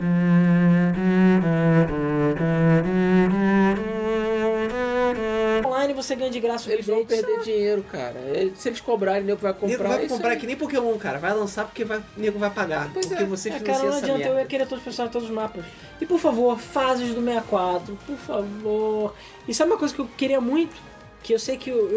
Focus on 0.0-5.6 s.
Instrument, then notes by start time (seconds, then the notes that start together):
cello
0.00 F3
0.95 F#3
1.41 E3
1.89 D3
2.39 E3
2.84 F#3
3.30 G3
3.76 A3
4.70 B3
5.16 A3